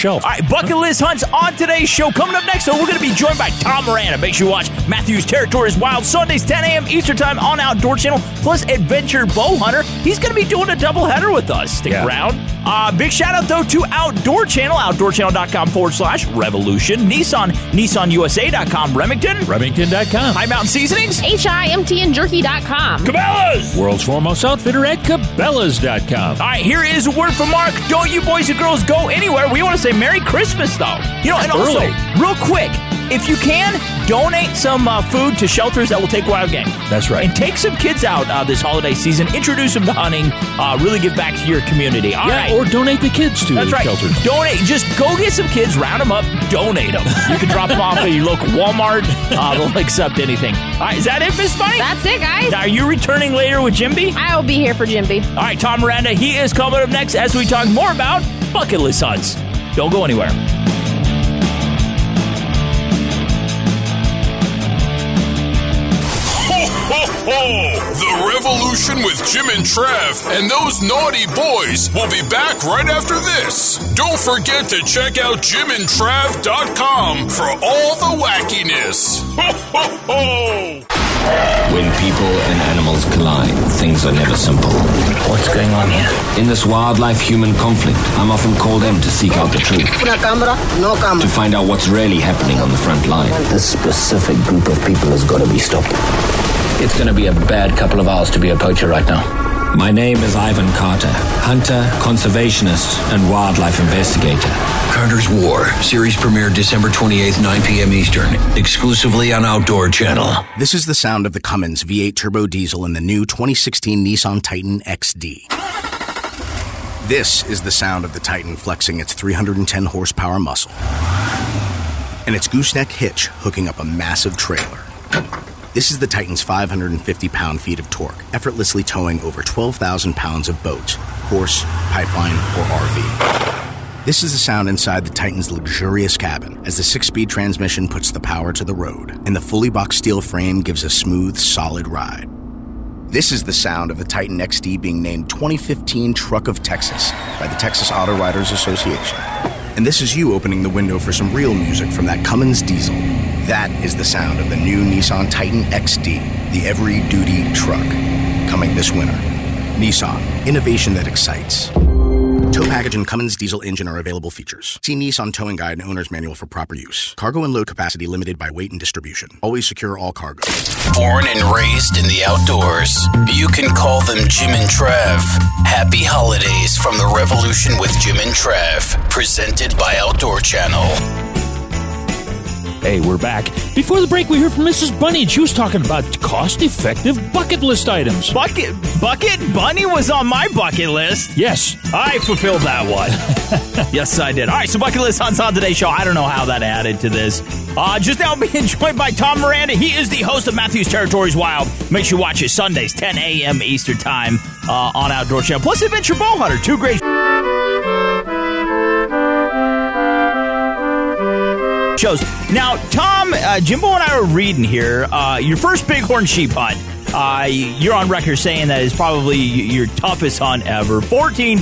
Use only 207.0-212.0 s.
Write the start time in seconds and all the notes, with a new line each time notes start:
207.00 D4 F#4 A4 D5
207.22 C#4
207.42 B3 B4
207.62 G4
207.81 F#3 A4 C5
208.24 G#3 E4 B4 E5
208.65 A3 A4 C5
209.07 B3 D4 G4 D5
209.49 C4 E5
209.91 B3 D4 F5
210.31 C4 E5
210.74 B3 D4 D5
211.16 G3 G4 B4
211.56 C4 C5 D#5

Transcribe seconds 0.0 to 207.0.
shelf. All right, bucket list hunts on today's show. Coming up next, though, we're going to be joined by Tom Miranda. Make sure you watch Matthew's Territories Wild Sundays, 10 a.m. Eastern Time on Outdoor Channel, plus Adventure Bow Hunter. He's going to be doing a double header with us. Stick Yeah. around. Uh, big shout out, though, to Outdoor Channel, outdoorchannel.com forward slash revolution. Nissan, nissanusa.com, Remington, Remington.com. High Mountain Seasonings, H-I-M-T and jerky.com. Cabela's. World's foremost outfitter at Cabela's.com. All right, here is a word from Mark. Don't you boys and girls go anywhere. We want to say Merry Christmas, though. You know, and also, Early. real quick, if you can, donate some uh, food to shelters that will take wild game. That's right. And take some kids out uh, this holiday season. Introduce them to hunting. Uh, really give back to your community. All yeah, right. or donate the kids to That's right. shelters. Donate. Just go get some kids, round them up, donate them. You can drop them off at your local Walmart. Uh, they'll accept anything. All right, is that it, Miss Bunny? That's it, guys. Now, are you returning later with Jimby? I will be here for Jimby. All right, Tom Miranda, he is coming up next as we talk more about bucket list hunts. Don't go anywhere. Ho, ho, ho! The Revolution with Jim and Trav and those naughty boys will be back right after this. Don't forget to check out jimandtrav.com for all the wackiness. Ho, ho, ho! When people and animals collide, things are never simple. What's going on here? In this wildlife human conflict, I'm often called in to seek out the truth. No camera, no camera. To find out what's really happening on the front line. This specific group of people has got to be stopped. It's going to be a bad couple of hours to be a poacher right now. My name is Ivan Carter, hunter, conservationist, and wildlife investigator. Carter's War, series premiere December 28th, 9 p.m. Eastern, exclusively on Outdoor Channel. This is the sound of the Cummins V8 turbo diesel in the new 2016 Nissan Titan XD. This is the sound of the Titan flexing its 310 horsepower muscle. And its gooseneck hitch hooking up a massive trailer. This is the Titan's 550 pound feet of torque, effortlessly towing over 12,000 pounds of boats, horse, pipeline, or RV. This is the sound inside the Titan's luxurious cabin as the six speed transmission puts the power to the road, and the fully boxed steel frame gives a smooth, solid ride. This is the sound of the Titan XD being named 2015 Truck of Texas by the Texas Auto Writers Association. And this is you opening the window for some real music from that Cummins diesel. That is the sound of the new Nissan Titan XD, the every duty truck, coming this winter. Nissan, innovation that excites. Tow package and Cummins diesel engine are available features. See Nissan Towing Guide and Owner's Manual for proper use. Cargo and load capacity limited by weight and distribution. Always secure all cargo. Born and raised in the outdoors, you can call them Jim and Trav. Happy holidays from the Revolution with Jim and Trav, presented by Outdoor Channel. Hey, we're back. Before the break, we heard from Mrs. Bunny, and she was talking about cost-effective bucket list items. Bucket Bucket Bunny was on my bucket list. Yes, I fulfilled that one. yes, I did. All right, so bucket list hunts on today's show. I don't know how that added to this. Uh, just now being joined by Tom Miranda. He is the host of Matthew's Territories Wild. Make sure you watch it Sundays, 10 a.m. Eastern Time uh, on Outdoor Channel. Plus Adventure Bowhunter, two great